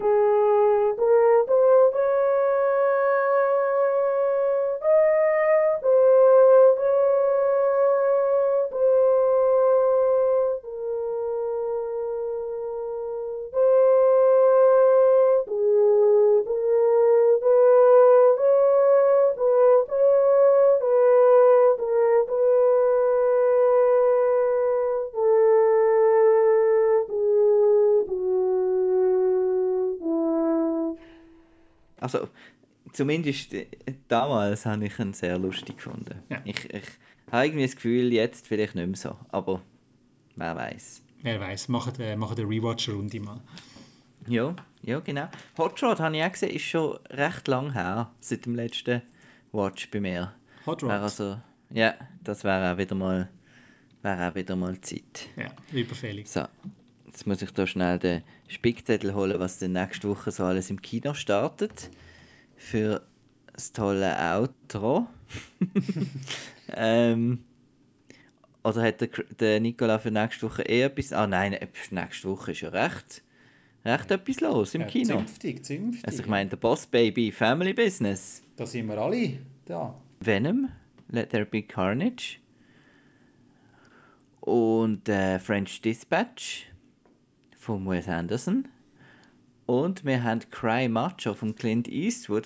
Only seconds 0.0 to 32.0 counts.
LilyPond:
\new Staff \with { instrumentName = "horn" } { \time 4/4 \tempo 4 = 62 gis'4 ais'8 c''8 cis''2~ | cis''4 dis''4 c''4 cis''4~ | cis''4 c''2 ais'4~ | ais'2 c''2 |
gis'4 ais'4 b'4 cis''4 | b'8 cis''4 b'4 ais'8 b'4~ | b'2 a'2 | gis'4 fis'2 e'4 | }